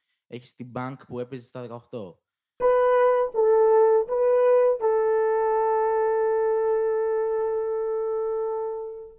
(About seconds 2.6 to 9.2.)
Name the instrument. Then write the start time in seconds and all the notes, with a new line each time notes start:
horn
2.60 B4
3.34 A4
4.08 B4
4.80 A4